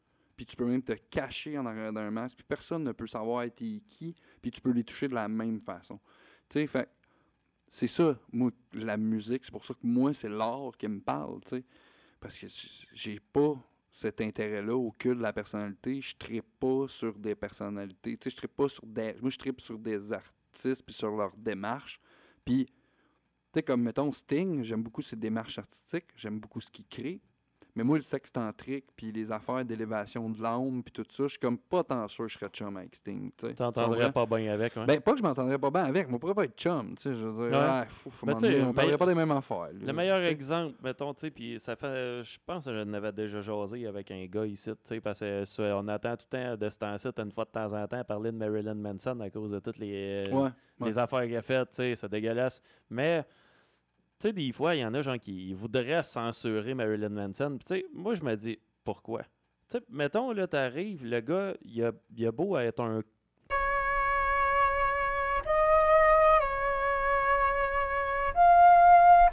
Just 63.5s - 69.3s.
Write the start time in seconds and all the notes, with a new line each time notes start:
63.50 C#5
65.45 D#5
66.40 C#5
68.34 F5